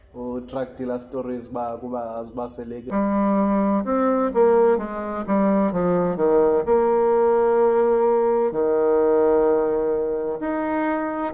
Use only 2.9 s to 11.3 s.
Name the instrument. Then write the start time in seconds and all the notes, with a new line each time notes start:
bassoon
2.90 G3
3.84 C4
4.34 A#3
4.77 G#3
5.27 G3
5.71 F3
6.16 D#3
6.65 A#3
8.51 D#3
10.40 D#4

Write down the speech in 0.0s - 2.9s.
utrack dealer stories ba kuba azibaseleki